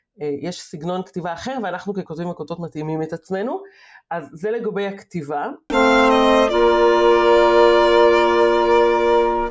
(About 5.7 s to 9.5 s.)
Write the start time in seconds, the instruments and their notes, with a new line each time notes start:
5.70 bassoon A3, clarinet C4, saxophone C5, violin F5
6.10 violin D#5
6.49 bassoon A#3, clarinet F4, saxophone A#4, violin D5